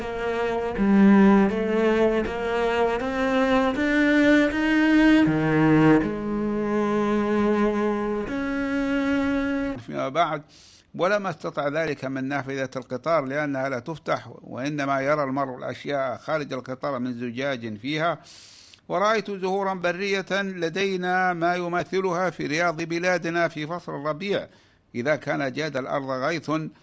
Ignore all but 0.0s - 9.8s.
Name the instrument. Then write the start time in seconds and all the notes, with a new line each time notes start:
cello
0.00 A#3
0.77 G3
1.49 A3
2.26 A#3
3.00 C4
3.75 D4
4.50 D#4
5.26 D#3
6.02 G#3
8.27 C#4